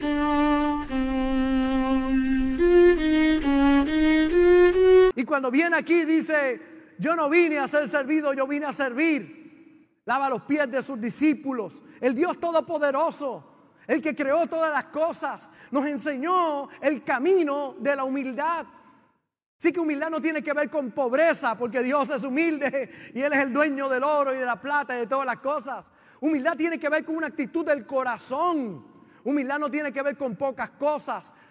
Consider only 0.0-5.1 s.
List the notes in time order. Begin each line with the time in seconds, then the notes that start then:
0.01 D4
0.89 C4
2.59 F4
2.97 D#4
3.43 C#4
3.86 D#4
4.31 F4
4.73 F#4